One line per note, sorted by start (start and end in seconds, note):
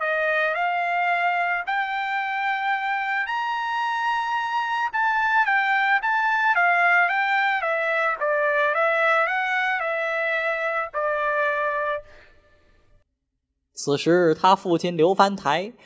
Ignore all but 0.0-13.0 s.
0.00 0.54 D#5
0.54 1.63 F5
1.66 3.26 G5
3.26 4.90 A#5
4.92 5.45 A5
5.45 6.00 G5
6.02 6.55 A5
6.55 7.09 F5
7.09 7.61 G5
7.61 8.16 E5
8.20 8.74 D5
8.74 9.27 E5
9.27 9.80 F#5
9.80 10.89 E5
10.93 12.02 D5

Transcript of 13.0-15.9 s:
此时，他父亲刘藩台